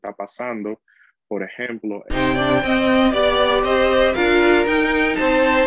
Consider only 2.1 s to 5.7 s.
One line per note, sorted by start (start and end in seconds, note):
2.10 2.62 C3
2.10 2.36 D#4
2.10 2.35 C5
2.10 3.10 G5
2.35 2.64 D4
2.35 2.60 D5
2.62 3.13 C4
2.62 3.13 D#5
3.10 3.63 B3
3.10 4.15 G4
3.10 3.61 D5
3.10 3.64 D5
3.63 4.14 C4
3.63 4.14 C5
3.63 4.14 D#5
4.14 4.66 D4
4.14 4.67 F4
4.14 5.17 A#4
4.14 4.65 F5
4.66 5.17 D#4
4.66 5.67 D#4
4.66 5.15 G5
5.15 5.67 C4
5.15 5.67 C5
5.15 5.66 A5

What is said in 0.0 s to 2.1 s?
está pasando por ejemplo,